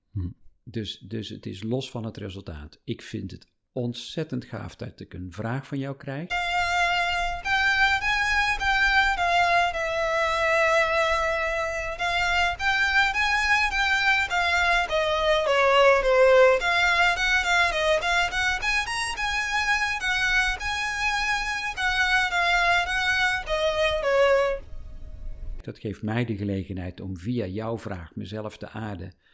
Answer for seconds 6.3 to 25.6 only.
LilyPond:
\new Staff \with { instrumentName = "violin" } { \time 4/4 \tempo 4 = 105 f''2 g''4 gis''4 | g''4 f''4 e''2~ | e''2 f''4 g''4 | gis''4 g''4 f''4 dis''4 |
cis''4 c''4 f''4 fis''8 f''8 | dis''8 f''8 fis''8 gis''8 ais''8 gis''4. | fis''4 gis''2 fis''4 | f''4 fis''4 dis''4 cis''4 | }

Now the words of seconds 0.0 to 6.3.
Hm. Dus, dus het is los van het resultaat. Ik vind het ontzettend gaaf dat ik een vraag van jou krijg.